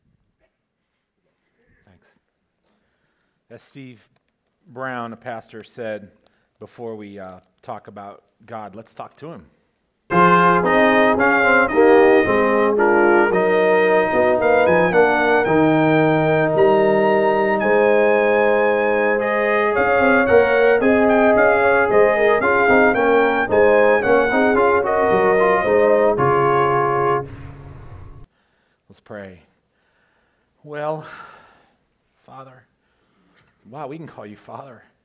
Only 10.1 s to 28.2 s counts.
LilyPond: <<
  \new Staff \with { instrumentName = "trumpet" } { \time 4/4 \tempo 4 = 112 c''4 dis''4 f''4 dis''4~ | dis''4 ais'4 dis''2 | f''8 gis''8 fis''4 g''2 | ais''2 gis''2~ |
gis''4 dis''4 f''4 fis''4 | gis''8 g''8 f''4 dis''4 f''4 | g''4 gis''4 fis''4 f''8 dis''8~ | dis''2 cis''2 | }
  \new Staff \with { instrumentName = "horn" } { \time 4/4 gis'2. g'4 | gis'4 f'4 ais'4. fis'8 | b'4 ais'2.~ | ais'2 c''2~ |
c''2 cis''2 | dis''4. cis''8 c''8 ais'8 gis'4 | ais'4 c''4 cis''8 gis'4 ais'8~ | ais'4 c''4 gis'2 | }
  \new Staff \with { instrumentName = "trombone" } { \time 4/4 f'4 dis'4 cis'8 c'8 ais4 | c'4 d'4 dis'2~ | dis'4 d'4 dis'2~ | dis'1~ |
dis'4 gis'2 ais'4 | gis'2. f'8 dis'8 | cis'4 dis'4 cis'8 dis'8 f'8 fis'8~ | fis'8 f'8 dis'4 f'2 | }
  \new Staff \with { instrumentName = "tuba" } { \time 4/4 f4 c'4 cis'4 dis'4 | gis2 fis4. b8 | ais8 f8 ais4 dis2 | g2 gis2~ |
gis2 cis'8 c'8 ais4 | c'4 cis'4 gis4 cis'8 c'8 | ais4 gis4 ais8 c'8 cis'4 | fis4 gis4 cis2 | }
>>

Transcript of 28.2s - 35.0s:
Let's pray. Well, Father, wow, we can call you Father.